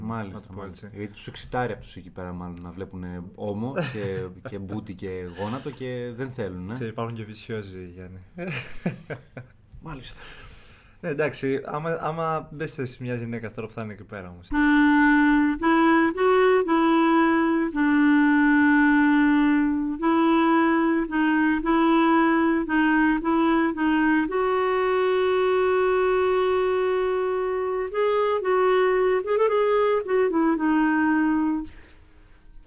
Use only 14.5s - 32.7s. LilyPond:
\new Staff \with { instrumentName = "clarinet" } { \time 4/4 \tempo 4 = 112 d'2 e'4 fis'4 | e'2 d'2~ | d'2~ d'16 e'4.~ e'16~ | e'16 dis'4 e'2 dis'8.~ |
dis'16 e'4 dis'4 fis'4.~ fis'16~ | fis'1~ | fis'4 gis'4 fis'4. gis'16 a'16 | gis'4 fis'8 e'8 dis'2 | }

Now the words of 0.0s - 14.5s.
να Μάλιστα. το πω μάλιστα. έτσι. Γιατί τους εξητάρει αυτούς εκεί πέρα, μάλλον να βλέπουν ώμο και, και μπούτι και γόνατο και δεν θέλουν. Και Ε. υπάρχουν και βυσιόζοι, Γιάννη. Μάλιστα. ναι, εντάξει, άμα, άμα μπες σε μια γυναίκα τώρα που θα είναι εκεί πέρα όμως,